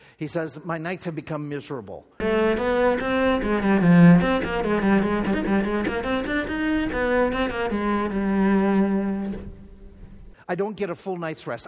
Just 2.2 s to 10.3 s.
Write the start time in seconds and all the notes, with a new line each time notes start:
2.20 A3
2.57 B3
3.00 C4
3.42 G#3
3.62 G3
3.81 F3
4.21 C4
4.44 A#3
4.64 G#3
4.82 G3
5.02 G#3
5.26 G3
5.33 D#4
5.46 G3
5.64 G#3
5.87 A#3
6.03 C4
6.26 D4
6.47 D#4
6.92 B3
7.32 C4
7.50 A#3
7.70 G#3
8.10 G3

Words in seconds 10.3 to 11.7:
I don't get a full night's rest.